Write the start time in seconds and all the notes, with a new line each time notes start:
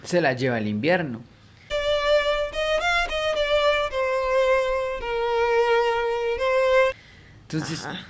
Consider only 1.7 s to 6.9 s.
1.70 D5
2.53 D#5
2.80 F5
3.09 D#5
3.35 D5
3.90 C5
5.00 A#4
6.38 C5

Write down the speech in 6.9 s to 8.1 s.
Entonces, Ajá.